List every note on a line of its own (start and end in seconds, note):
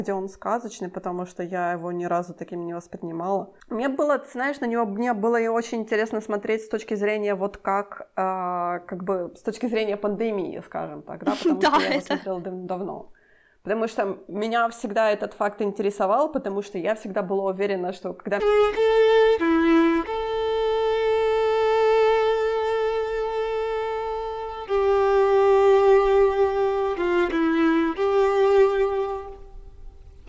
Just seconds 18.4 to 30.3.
18.40 18.73 G#4
18.75 19.39 A4
19.39 20.05 E4
20.06 24.67 A4
24.67 26.97 G4
26.97 27.30 F4
27.31 27.96 E4
27.96 29.28 G4